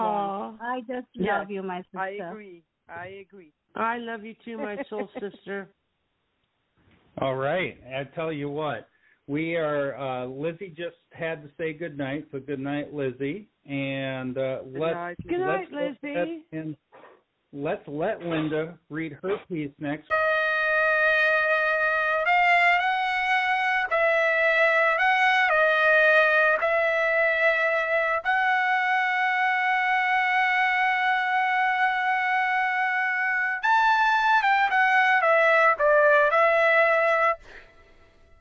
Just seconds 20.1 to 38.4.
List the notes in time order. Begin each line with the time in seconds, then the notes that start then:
20.10 D#5
22.25 F5
22.79 F#5
23.90 E5
24.98 F#5
25.49 D#5
26.60 E5
28.24 F#5
33.62 A5
34.42 G5
34.70 F#5
35.21 E5
35.78 D5
36.30 E5